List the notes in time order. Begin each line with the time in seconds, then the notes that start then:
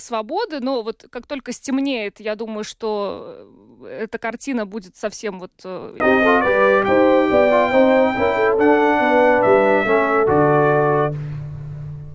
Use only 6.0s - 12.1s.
6.00 C4 D#4 G4 D#5
6.22 F4 A4
6.40 G3 G4 B4 D5
6.84 D#4 C5 G5
7.30 B3 D5
7.51 F4
7.70 C4 D#4 C5
8.15 C#4 E4 A#4
8.35 A4
8.58 D4 F#5
8.99 B3 B4
9.42 G3 E5
9.85 A3 C#4 A4
10.26 D3 F#4 D5